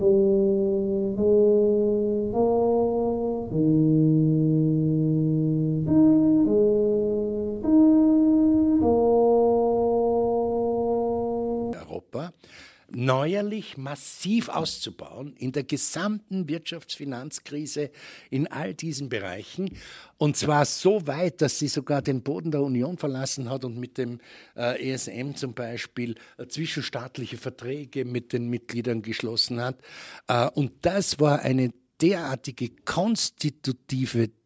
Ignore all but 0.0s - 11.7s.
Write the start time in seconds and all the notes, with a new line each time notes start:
0.00 G3
1.16 G#3
2.33 A#3
3.51 D#3
5.86 D#4
6.45 G#3
7.63 D#4
8.81 A#3